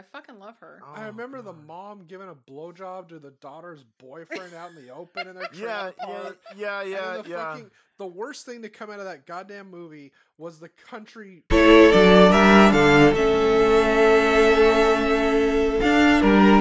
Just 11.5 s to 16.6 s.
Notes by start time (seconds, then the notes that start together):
11.50 A3 E4 A4 C#5
11.91 F#3 D4 D5
12.29 G3 A#4 E5
12.71 D3 A4 F5
13.12 A3 C#4 E5
15.80 D4 F5
16.21 G3 A#4